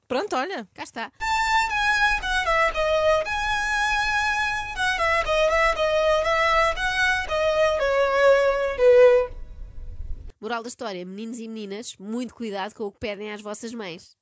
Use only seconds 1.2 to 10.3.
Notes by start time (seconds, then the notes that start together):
1.20 A5
1.69 G#5
2.22 F#5
2.45 E5
2.74 D#5
3.25 G#5
4.75 F#5
4.98 E5
5.25 D#5
5.50 E5
5.75 D#5
6.24 E5
6.76 F#5
7.28 D#5
7.79 C#5
8.77 B4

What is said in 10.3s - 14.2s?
Moral da história: meninos e meninas, muito cuidado com o que pedem às vossas mães.